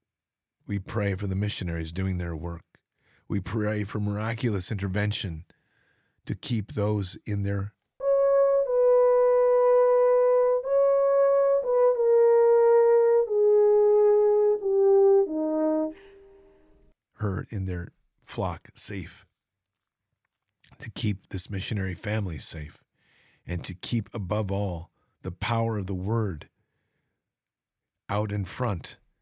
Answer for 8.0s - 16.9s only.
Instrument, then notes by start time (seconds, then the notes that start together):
horn
8.00 C#5
8.66 B4
10.63 C#5
11.63 B4
11.95 A#4
13.26 G#4
14.61 G4
15.26 D#4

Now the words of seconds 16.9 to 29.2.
herd, in their flock safe, to keep this missionary family safe, and to keep above all the power of the word out in front